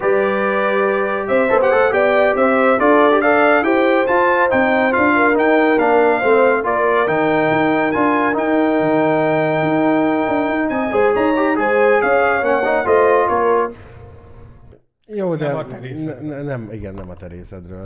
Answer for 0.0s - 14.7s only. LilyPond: <<
  \new Staff \with { instrumentName = "trumpet" } { \time 4/4 \tempo 4 = 140 d''2. e''8. fis''16~ | fis''8 g''4 e''4 d''4 f''8~ | f''8 g''4 a''4 g''4 f''8~ | f''8 g''4 f''2 d''8~ |
d''8 g''2 gis''4 g''8~ | g''1~ | g''4 gis''4 ais''4 gis''4 | f''4 fis''4 dis''4 cis''4 | }
  \new Staff \with { instrumentName = "horn" } { \time 4/4 b'2. c''4~ | c''8 d''4 c''4 a'4 d''8~ | d''8 c''2.~ c''8 | ais'2~ ais'8 c''4 ais'8~ |
ais'1~ | ais'1~ | ais'4 dis''8 c''8 cis''4 c''4 | cis''2 c''4 ais'4 | }
  \new Staff \with { instrumentName = "trombone" } { \time 4/4 g'2.~ g'8 a'16 g'16 | a'8 g'2 f'8. g'16 a'8~ | a'8 g'4 f'4 dis'4 f'8~ | f'8 dis'4 d'4 c'4 f'8~ |
f'8 dis'2 f'4 dis'8~ | dis'1~ | dis'4. gis'4 g'8 gis'4~ | gis'4 cis'8 dis'8 f'2 | }
  \new Staff \with { instrumentName = "tuba" } { \time 4/4 g2. c'8 b8 | a8 b4 c'4 d'4.~ | d'8 e'4 f'4 c'4 d'8~ | d'8 dis'4 ais4 a4 ais8~ |
ais8 dis4 dis'4 d'4 dis'8~ | dis'8 dis2 dis'4. | d'8 dis'8 c'8 gis8 dis'4 gis4 | cis'4 ais4 a4 ais4 | }
>>